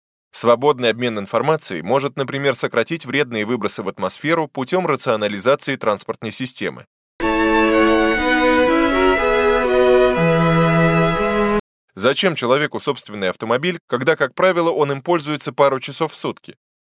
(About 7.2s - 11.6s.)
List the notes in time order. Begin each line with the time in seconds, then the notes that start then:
7.20 A3 E4 C#5 A5
7.71 F#5
8.16 B3 D#4 B4
8.66 C#4 E4 E5
8.91 F#4 A#4
9.17 B3 G#4 B4
9.63 F#4 D#5
10.14 E3 G#4 E5
11.18 G#3